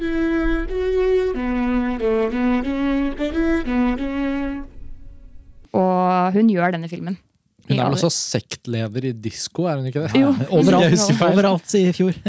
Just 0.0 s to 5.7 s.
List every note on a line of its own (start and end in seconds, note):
0.00 0.66 E4
0.69 1.34 F#4
1.34 2.00 B3
2.00 2.30 A3
2.30 2.63 B3
2.63 3.13 C#4
3.18 3.32 D4
3.32 3.65 E4
3.65 3.97 B3
3.97 4.63 C#4